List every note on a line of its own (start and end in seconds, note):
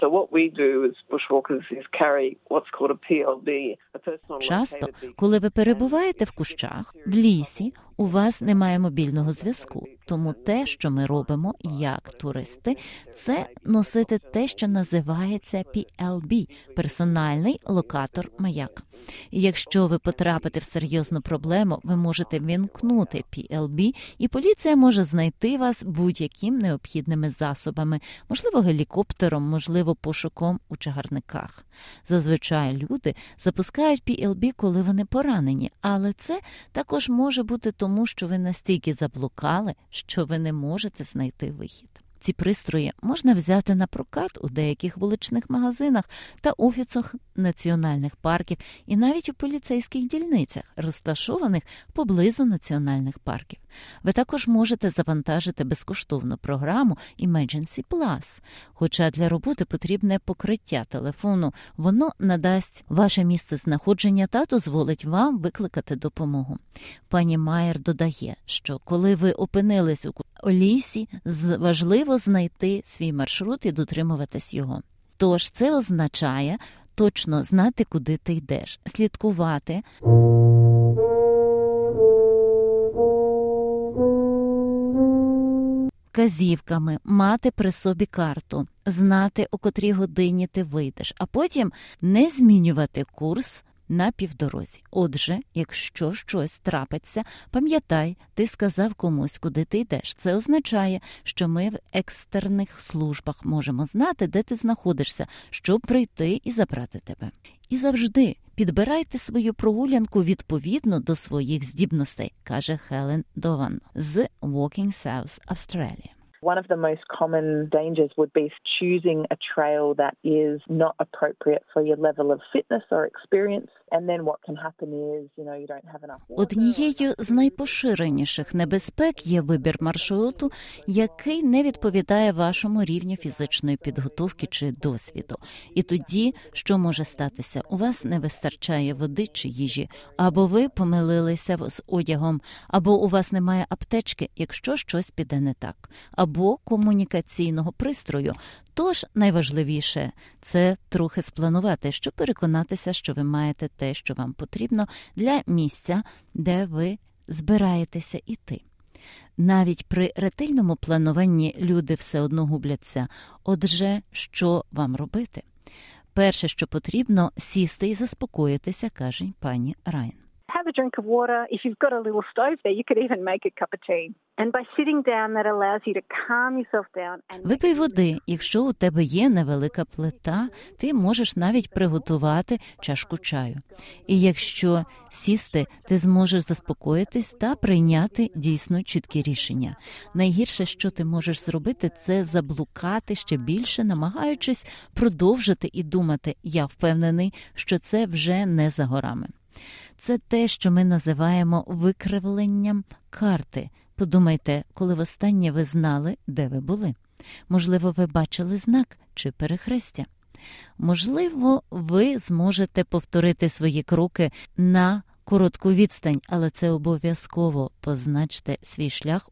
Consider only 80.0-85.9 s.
80.04 80.95 A#2
80.95 81.94 A#3
81.94 82.92 A3
82.95 83.93 A#3
83.96 84.93 B3
84.93 85.89 C4